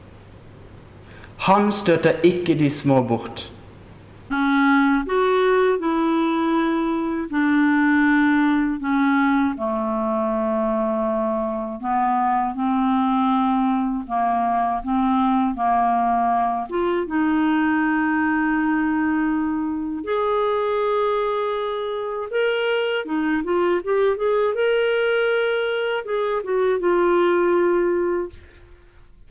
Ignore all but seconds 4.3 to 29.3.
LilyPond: \new Staff \with { instrumentName = "clarinet" } { \time 4/4 \tempo 4 = 80 cis'4 fis'4 e'2 | d'2 cis'4 a4~ | a2 b4 c'4~ | c'4 ais4 c'4 ais4~ |
ais8 f'8 dis'2.~ | dis'4 gis'2. | ais'4 dis'8 f'8 g'8 gis'8 ais'4~ | ais'4 gis'8 fis'8 f'2 | }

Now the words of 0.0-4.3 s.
Han støter ikke de små bort,